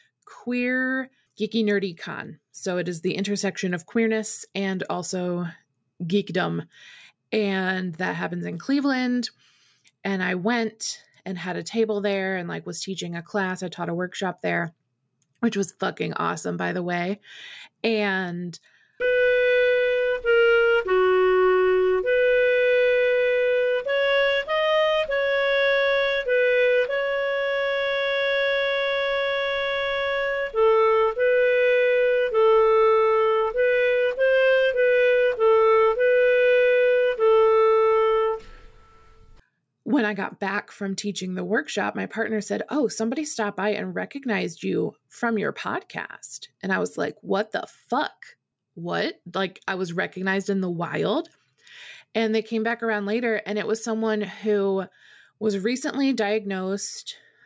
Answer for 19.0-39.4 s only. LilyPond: \new Staff \with { instrumentName = "clarinet" } { \time 4/4 \tempo 4 = 99 b'2 ais'4 fis'4~ | fis'4 b'2. | cis''4 dis''4 cis''2 | b'4 cis''2.~ |
cis''2. a'4 | b'2 a'2 | b'4 c''4 b'4 a'4 | b'2 a'2 | }